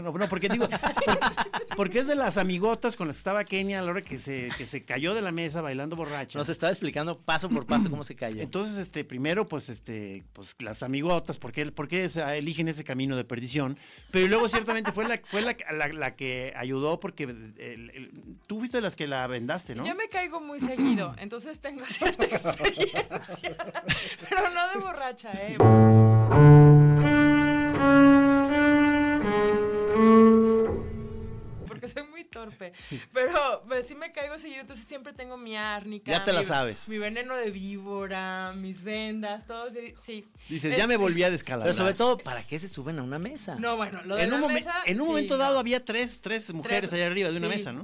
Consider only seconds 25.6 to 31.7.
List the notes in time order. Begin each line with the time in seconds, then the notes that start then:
25.60 A2
26.33 D3
27.02 D4
27.77 C#4
28.49 D4
29.21 G#3
29.93 A3